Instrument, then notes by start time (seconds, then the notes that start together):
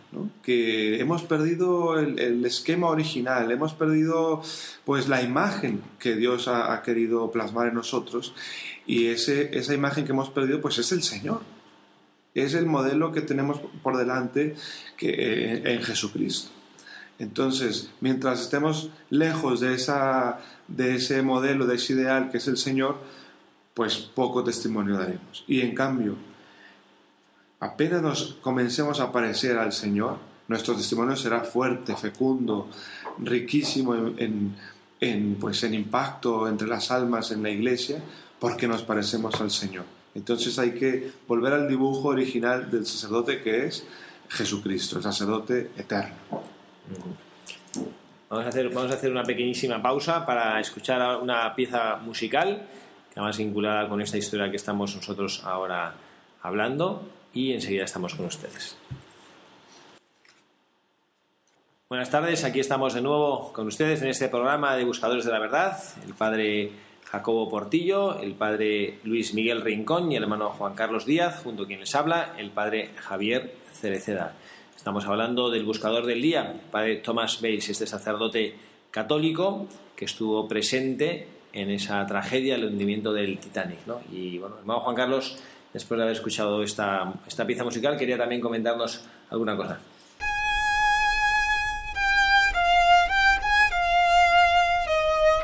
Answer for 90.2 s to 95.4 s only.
violin
90.20 G#5
91.94 G5
92.54 F5
93.08 G5
93.42 G#5
93.71 F5
94.86 D#5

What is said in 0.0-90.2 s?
que hemos perdido el, esquema original, hemos perdido pues la imagen que Dios ha, querido plasmar en nosotros y ese, esa imagen que hemos perdido pues es el Señor, es el modelo que tenemos por delante que, eh, en Jesucristo. Entonces, mientras estemos lejos de, esa, de ese modelo, de ese ideal que es el Señor, pues poco testimonio daremos. Y en cambio, apenas nos comencemos a parecer al Señor, nuestro testimonio será fuerte, fecundo, riquísimo en, en, pues, en impacto entre las almas en la iglesia, porque nos parecemos al Señor. Entonces hay que volver al dibujo original del sacerdote que es Jesucristo, el sacerdote eterno. Vamos a, hacer, vamos a hacer una pequeñísima pausa para escuchar una pieza musical, que además vinculada con esta historia que estamos nosotros ahora hablando, y enseguida estamos con ustedes. Buenas tardes, aquí estamos de nuevo con ustedes en este programa de Buscadores de la Verdad, el padre Jacobo Portillo, el padre Luis Miguel Rincón y el hermano Juan Carlos Díaz, junto a quien les habla, el padre Javier Cereceda. Estamos hablando del buscador del día, padre Thomas Bales, este sacerdote católico que estuvo presente en esa tragedia, el hundimiento del Titanic. ¿no? Y bueno, hermano Juan Carlos, después de haber escuchado esta, esta pieza musical, quería también comentarnos alguna cosa.